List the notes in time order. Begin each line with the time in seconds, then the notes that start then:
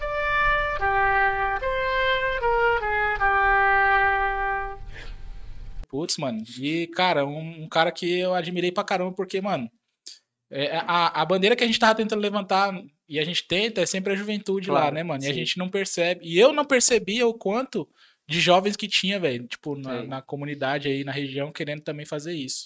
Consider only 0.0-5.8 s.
0.00 D5
0.79 G4
1.61 C5
2.41 A#4
2.80 G#4
3.19 G4